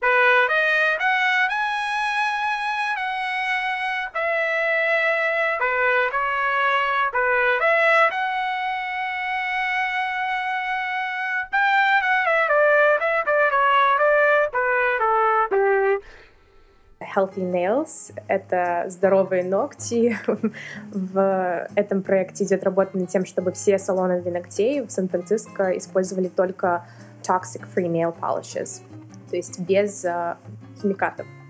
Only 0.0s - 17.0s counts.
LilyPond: \new Staff \with { instrumentName = "trumpet" } { \time 4/4 \tempo 4 = 120 b'4 dis''4 fis''4 gis''4~ | gis''2 fis''2~ | fis''16 e''2. b'8.~ | b'16 cis''2 b'4 e''8.~ |
e''16 fis''2.~ fis''8.~ | fis''2. g''4 | fis''8 e''8 d''4 e''8 d''8 cis''4 | d''4 b'4 a'4 g'4 | }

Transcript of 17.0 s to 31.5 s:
Healthy Nails. Это здоровые ногти. В этом проекте идет работа над тем, чтобы все салоны для ногтей в Сан-Франциско использовали только toxic-free nail polishes, то есть без uh, химикатов.